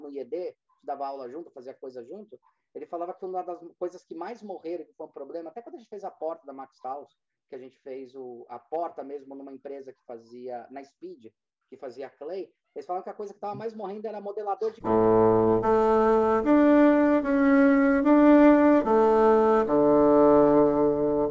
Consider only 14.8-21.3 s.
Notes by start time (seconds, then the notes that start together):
14.84 A2
15.62 A3
16.43 D4
17.23 C#4
18.03 D4
18.84 A3
19.66 D3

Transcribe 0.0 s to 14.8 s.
no IED, dava aula junto, fazia coisa junto. Ele falava que uma das coisas que mais morreram, que foi um problema, até quando a gente fez a porta da Max House, que a gente fez o, a porta mesmo numa empresa que fazia, na Speed, que fazia clay, eles falavam que a coisa que estava mais morrendo era modelador de